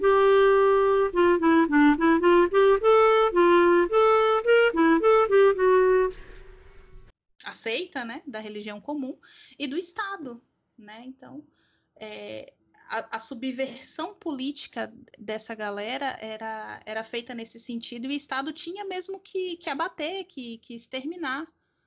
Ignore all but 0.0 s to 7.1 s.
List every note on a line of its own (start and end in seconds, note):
0.00 1.10 G4
1.13 1.39 F4
1.39 1.66 E4
1.68 1.95 D4
1.97 2.20 E4
2.20 2.47 F4
2.51 2.78 G4
2.80 3.32 A4
3.32 3.87 F4
3.89 4.44 A4
4.44 4.71 A#4
4.73 5.00 E4
5.00 5.27 A4
5.28 5.54 G4
5.54 6.09 F#4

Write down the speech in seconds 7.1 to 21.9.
aceita, né? Da religião comum e do Estado, né? Então, é, a, a, subversão política dessa galera era, era feita nesse sentido e o Estado tinha mesmo que, que abater, que, que exterminar,